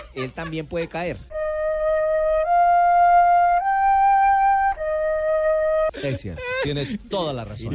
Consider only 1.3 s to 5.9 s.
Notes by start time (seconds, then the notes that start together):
1.30 D#5
2.44 F5
3.59 G5
4.76 D#5